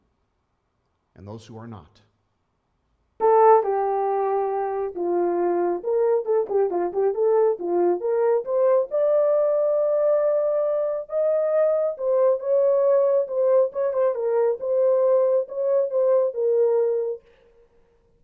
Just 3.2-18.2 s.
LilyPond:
\new Staff \with { instrumentName = "horn" } { \time 4/4 \tempo 4 = 137 a'4 g'2. | f'2 ais'4 a'8 g'8 | f'8 g'8 a'4 f'4 ais'4 | c''4 d''2.~ |
d''2 dis''2 | c''4 cis''2 c''4 | cis''8 c''8 ais'4 c''2 | cis''4 c''4 ais'2 | }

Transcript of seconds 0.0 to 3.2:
and those who are not.